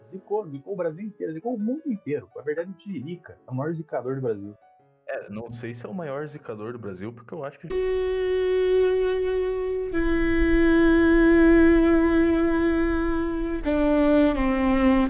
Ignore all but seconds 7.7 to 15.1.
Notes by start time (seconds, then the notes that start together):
7.70 F#4
9.92 E4
13.65 D4
14.35 C4